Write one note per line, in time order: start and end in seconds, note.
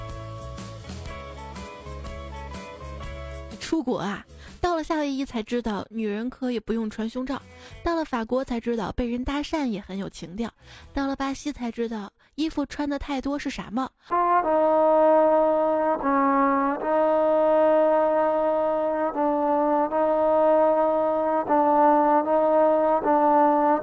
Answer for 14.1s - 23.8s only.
14.10 14.43 F4
14.43 15.99 D#4
16.02 16.80 C#4
16.81 19.13 D#4
19.13 19.90 D4
19.90 21.46 D#4
21.48 22.24 D4
22.24 23.02 D#4
23.04 23.82 D4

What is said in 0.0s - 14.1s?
出国啊，到了夏威夷才知道女人可以不用穿胸罩；到了法国才知道被人搭讪也很有情调；到了巴西才知道。衣服穿的太多是傻帽，